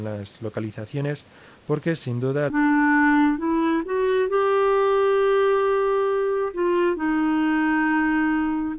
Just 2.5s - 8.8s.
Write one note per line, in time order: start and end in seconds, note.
2.50 3.38 D4
3.38 3.82 E4
3.85 4.29 F#4
4.29 6.53 G4
6.53 6.96 F4
6.96 8.75 D#4